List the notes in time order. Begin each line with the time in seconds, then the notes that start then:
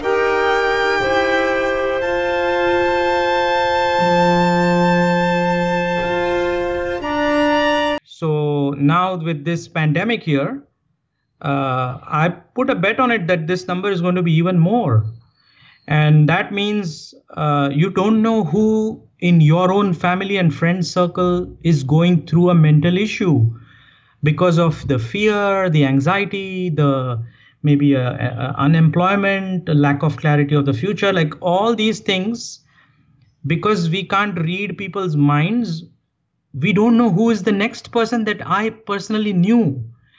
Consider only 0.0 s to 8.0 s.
0.00 D#4 G4 A#4 G5
1.00 E4 C5
2.00 F4 A5
3.99 F3
6.01 F4
7.00 D4 D5 A#5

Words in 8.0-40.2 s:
So now with this pandemic here, uh, I put a bet on it that this number is going to be even more. And that means uh, you don't know who in your own family and friend circle is going through a mental issue because of the fear, the anxiety, the maybe a, a unemployment, a lack of clarity of the future, like all these things. Because we can't read people's minds, we don't know who is the next person that I personally knew.